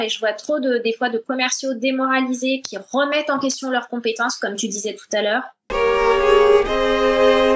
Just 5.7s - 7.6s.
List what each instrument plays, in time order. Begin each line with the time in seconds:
5.70 cello A#3, viola G4, violin A#4 C#5
6.21 violin G#4
6.64 cello C4, viola G#4, violin C5 D#5